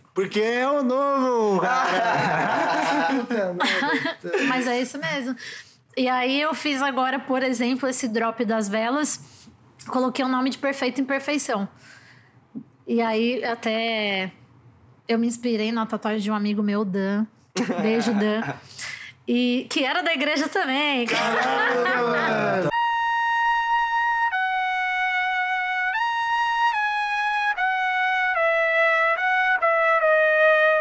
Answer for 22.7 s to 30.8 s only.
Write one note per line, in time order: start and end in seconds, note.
22.70 24.31 A#5
24.31 25.93 F#5
25.93 26.72 A#5
26.72 27.54 G#5
27.56 28.35 F#5
28.35 29.16 E5
29.16 29.57 F#5
29.61 30.00 E5
30.00 30.81 D#5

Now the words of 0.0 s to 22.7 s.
Porque é o novo. Mas é isso mesmo. E aí eu fiz agora, por exemplo, esse drop das velas. Coloquei o nome de Perfeita Imperfeição. E aí até eu me inspirei na tatuagem de um amigo meu, Dan. Beijo, Dan. E que era da igreja também. Tá